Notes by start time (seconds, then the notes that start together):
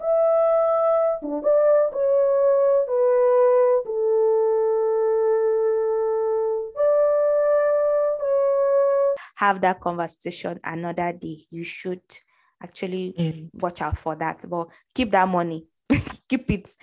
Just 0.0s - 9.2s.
0.00 E5
1.22 D4
1.42 D5
1.92 C#5
2.87 B4
3.85 A4
6.75 D5
8.20 C#5